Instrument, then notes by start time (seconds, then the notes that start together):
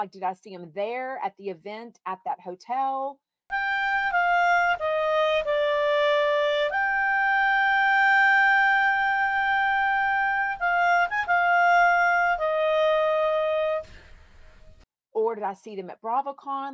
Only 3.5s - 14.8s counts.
clarinet
3.50 G5
4.11 F5
4.78 D#5
5.44 D5
6.70 G5
10.59 F5
11.09 G#5
11.26 F5
12.38 D#5